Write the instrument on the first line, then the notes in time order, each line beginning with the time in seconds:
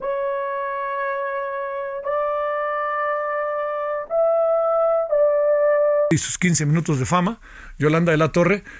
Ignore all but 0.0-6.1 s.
horn
0.00 C#5
2.03 D5
4.09 E5
5.10 D5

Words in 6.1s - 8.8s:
y sus 15 minutos de fama, Yolanda de la Torre,